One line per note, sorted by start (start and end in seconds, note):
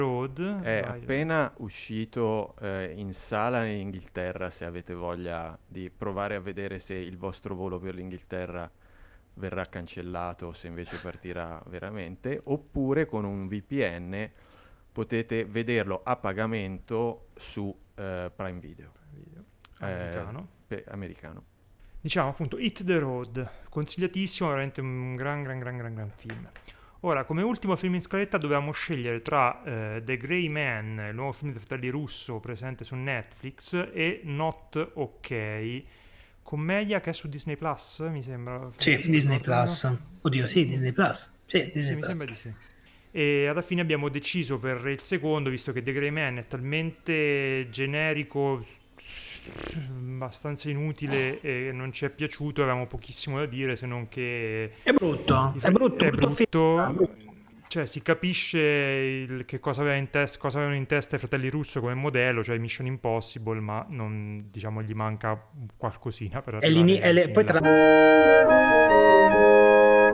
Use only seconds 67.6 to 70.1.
67.60 68.23 D#4
67.60 68.46 A#4
67.60 68.87 D#5
67.60 68.47 G5
68.25 68.46 C#4
68.46 68.69 C4
68.46 70.13 D#4
68.46 68.89 G#5
68.70 68.88 A#3
68.87 69.08 G#3
68.87 69.29 C#5
68.87 69.29 A#5
69.08 69.29 G3
69.29 70.13 G#3
69.29 70.13 C5
69.29 70.13 G#5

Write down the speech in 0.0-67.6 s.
Road è Vai. appena uscito eh, in sala in Inghilterra se avete voglia di provare a vedere se il vostro volo per l'Inghilterra verrà cancellato o se invece partirà veramente oppure con un VPN potete vederlo a pagamento su eh, Prime Video. Americano. Eh, americano. Diciamo appunto Hit the Road, consigliatissimo, veramente un gran gran gran gran gran film. Ora, come ultimo film in scaletta dovevamo scegliere tra uh, The Grey Man, il nuovo film di fratelli russo presente su Netflix, e Not Ok, commedia che è su Disney Plus, mi sembra. Sì, Disney Plus. Oddio, sì, Disney Plus. Sì, Disney sì, Plus. mi sembra di sì e alla fine abbiamo deciso per il secondo, visto che The Grey Man è talmente generico, abbastanza inutile e non ci è piaciuto, avevamo pochissimo da dire se non che... È brutto, è brutto, è brutto cioè si capisce il, che cosa, aveva in test, cosa avevano in testa i fratelli Russo come modello, cioè Mission Impossible, ma non, diciamo, gli manca qualcosina per le, Poi tra